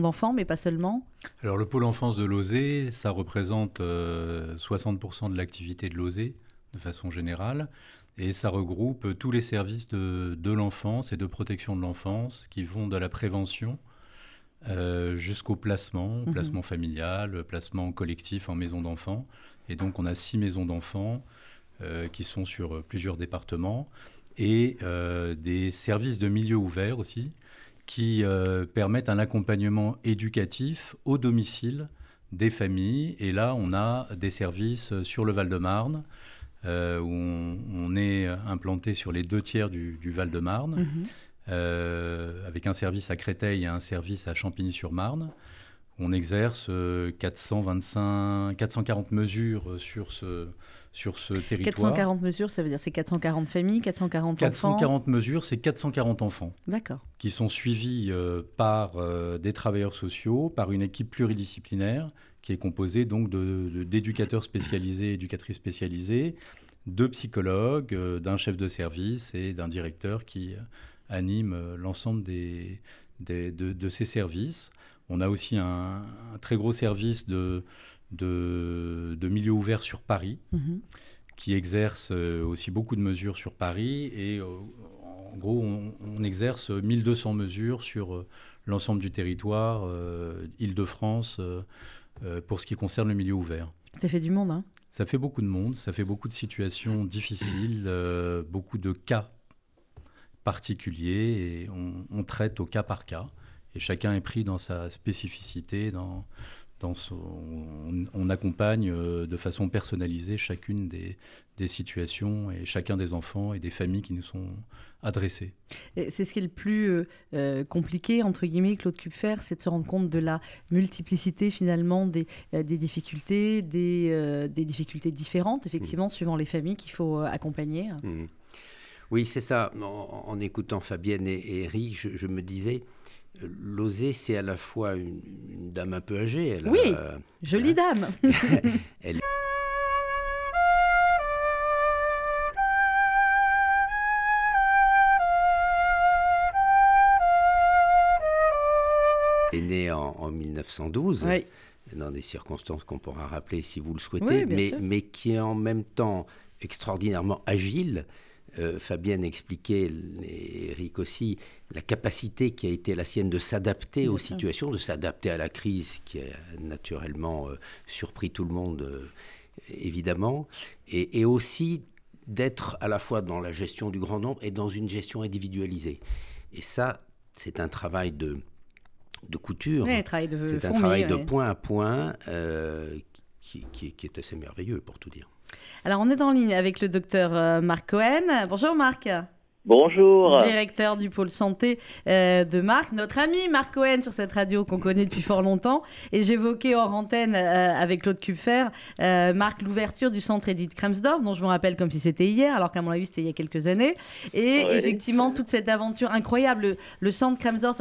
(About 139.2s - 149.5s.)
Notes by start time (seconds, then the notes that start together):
139.20 C#5
140.52 F5
141.18 D5
142.55 G5
143.87 G#5
144.53 G5
145.18 F5
146.52 G5
147.19 F5
148.19 D#5
148.50 D5